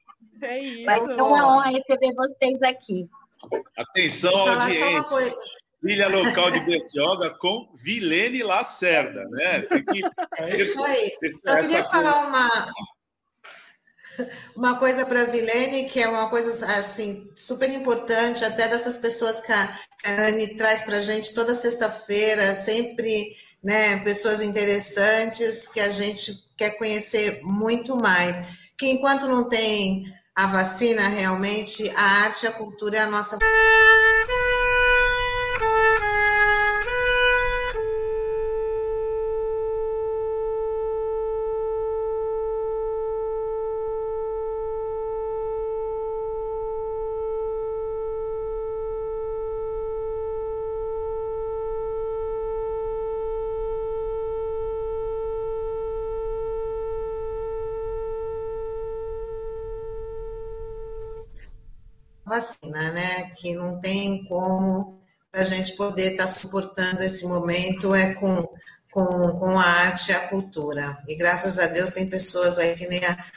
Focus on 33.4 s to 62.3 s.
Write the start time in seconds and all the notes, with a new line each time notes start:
33.40 A4
34.28 B4
35.60 A4
36.00 G#4
36.85 B4
37.74 A4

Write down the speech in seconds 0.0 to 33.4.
É isso. Vai ser uma honra receber vocês aqui. Atenção, audiência. Trilha local de Bertioga com Vilene Lacerda, né? Que... É isso aí. Só queria falar uma. uma coisa para a Vilene, que é uma coisa assim super importante, até dessas pessoas que a, que a Anne traz para a gente toda sexta-feira, sempre né, pessoas interessantes que a gente quer conhecer muito mais. Que enquanto não tem a vacina, realmente, a arte e a cultura é a nossa